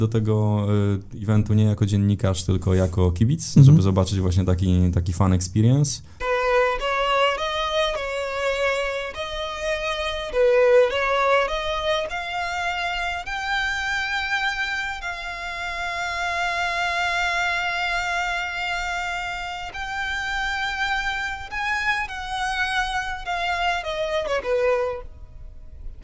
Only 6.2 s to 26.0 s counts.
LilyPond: \new Staff \with { instrumentName = "violin" } { \time 4/4 \tempo 4 = 102 b'4 cis''4 dis''4 cis''4~ | cis''4 dis''2 b'4 | cis''4 dis''4 f''2 | g''2. f''4~ |
f''1~ | f''2. g''4~ | g''2 gis''4 fis''4~ | fis''4 f''4 dis''8. cis''16 b'4 | }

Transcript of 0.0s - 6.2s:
do tego y, eventu nie jako dziennikarz, tylko jako kibic, Mhm. żeby zobaczyć właśnie taki, taki fan experience.